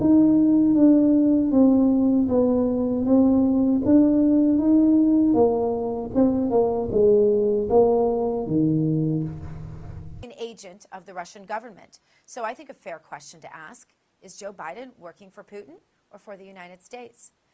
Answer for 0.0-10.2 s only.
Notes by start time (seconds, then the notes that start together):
0.00 D#4
0.74 D4
1.51 C4
2.28 B3
3.05 C4
3.85 D4
4.58 D#4
5.34 A#3
6.14 C4
6.50 A#3
6.91 G#3
7.69 A#3
8.46 D#3